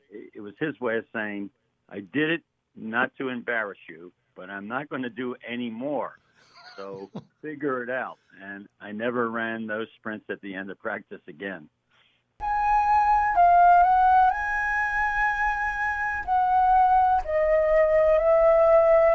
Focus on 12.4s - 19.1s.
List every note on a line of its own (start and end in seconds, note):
12.40 13.35 G#5
13.35 13.83 F5
13.83 14.30 F#5
14.30 16.23 G#5
16.25 17.22 F#5
17.24 18.18 D#5
18.18 19.14 E5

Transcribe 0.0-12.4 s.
It, it was his way of saying, "I did it not to embarrass you, but I'm not going to do any more. So figure it out." And I never ran those sprints at the end of practice again.